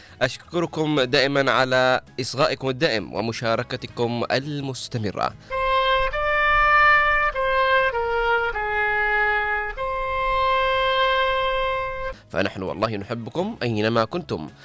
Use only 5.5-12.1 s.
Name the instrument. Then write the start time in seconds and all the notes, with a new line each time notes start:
oboe
5.50 C5
6.12 D5
7.34 C5
7.92 A#4
8.53 G#4
9.77 C5